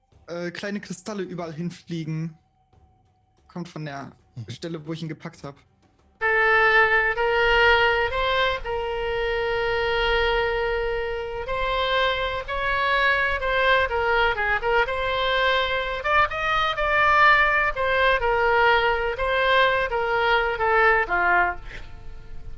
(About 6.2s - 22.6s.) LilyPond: \new Staff \with { instrumentName = "oboe" } { \time 4/4 \tempo 4 = 125 a'2 ais'2 | c''4 ais'2.~ | ais'2. c''4~ | c''4 cis''2 c''4 |
ais'4 gis'8 ais'8 c''2~ | c''8 d''8 dis''4 d''2 | c''4 ais'2 c''4~ | c''8 ais'4. a'4 f'4 | }